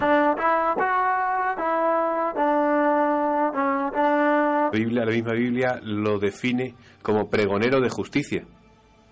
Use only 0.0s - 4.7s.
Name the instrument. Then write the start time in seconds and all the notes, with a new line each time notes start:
trombone
0.00 D4
0.37 E4
0.79 F#4
1.57 E4
2.35 D4
3.53 C#4
3.93 D4